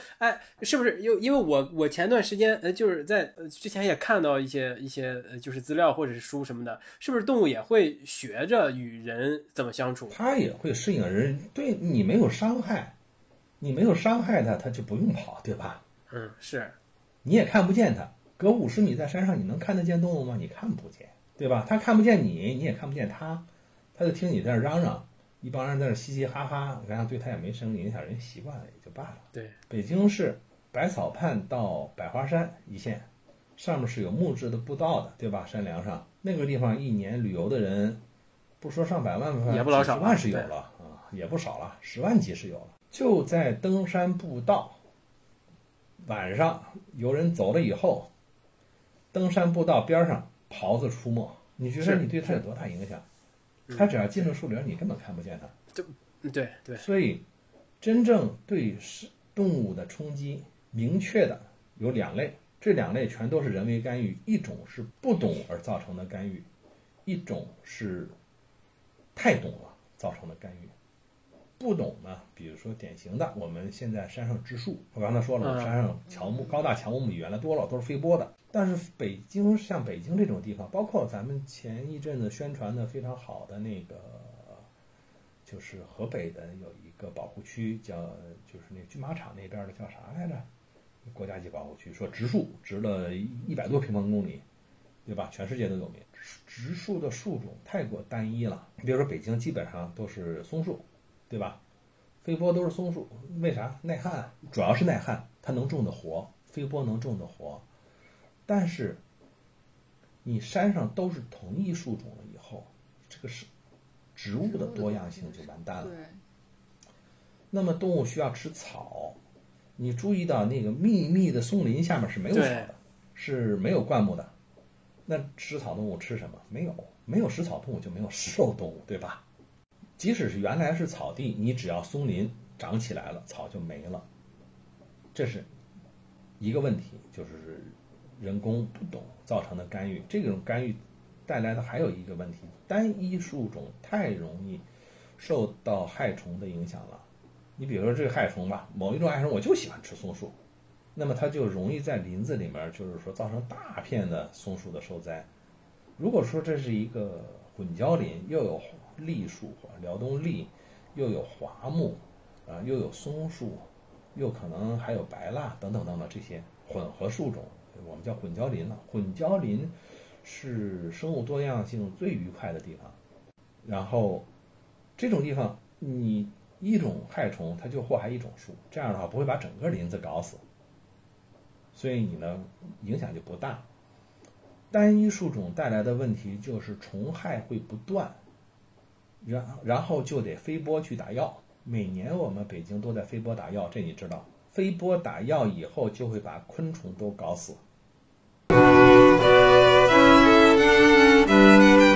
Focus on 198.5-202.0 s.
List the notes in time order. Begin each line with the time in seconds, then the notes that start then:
198.50 B2 D4 F#4 B4
199.17 B3 F#4 B4 D5
199.87 C#4 E4 E5
200.24 A4
200.56 D4 F#5
200.92 C#4
201.25 G3 D4 B4 E5
201.60 F#5
201.79 G5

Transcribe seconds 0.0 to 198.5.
哎，是不是？因因为我我前段时间呃，就是在呃之前也看到一些一些呃，就是资料或者是书什么的，是不是动物也会学着与人怎么相处？它也会适应人，对你没有伤害，你没有伤害它，它就不用跑，对吧？嗯，是，你也看不见它，隔五十米在山上，你能看得见动物吗？你看不见，对吧？他看不见你，你也看不见他，他就听你在那嚷嚷，一帮人在那嘻嘻哈哈，然后对他也没什么影响，人习惯了也就罢了。对，北京市百草畔到百花山一线，上面是有木质的步道的，对吧？山梁上那个地方，一年旅游的人，不说上百万吧，也不老少十万是有了啊，也不少了，十万级是有了。就在登山步道，晚上有人走了以后，登山步道边上狍子出没，你觉得你对它有多大影响？它只要进了树林，你根本看不见它。就对对，所以，真正对是动物的冲击明确的有两类，这两类全都是人为干预，一种是不懂而造成的干预，一种是太懂了造成的干预。不懂呢，比如说典型的，我们现在山上植树，我刚才说了，嗯山上乔木高大乔木比原来多了，都是飞播的。但是北京像北京这种地方，包括咱们前一阵子宣传的非常好的那个，就是河北的有一个保护区叫，就是那军马场那边的叫啥来着？国家级保护区，说植树植了一百多平方公里，对吧？全世界都有名。植树的树种太过单一了，你比如说北京基本上都是松树，对吧？飞波都是松树，为啥？耐旱，主要是耐旱，它能种得活，飞波能种得活。但是你山上都是同一树种了以后，这个是植物的多样性就完蛋了。对，那么动物需要吃草，你注意到那个密密的松林下面是没有草的，是没有灌木的。那食草动物吃什么？没有，没有食草动物就没有食肉动物，对吧？即使是原来是草地，你只要松林长起来了，草就没了。这是一个问题，就是人工不懂造成的干预。这种干预带来的还有一个问题，单一树种太容易受到害虫的影响了。你比如说这个害虫吧，某一种害虫我就喜欢吃松树，那么它就容易在林子里面，就是说造成大片的松树的受灾。如果说这是一个混交林，又有栎树、辽东栎，又有桦木，啊，又有松树，又可能还有白蜡等等等等这些混合树种，我们叫混交林了。混交林是生物多样性最愉快的地方，然后这种地方你一种害虫它就祸害一种树，这样的话不会把整个林子搞死，所以你呢影响就不大。单一树种带来的问题就是虫害会不断，然然后就得飞播去打药。每年我们北京都在飞播打药，这你知道？飞播打药以后就会把昆虫都搞死，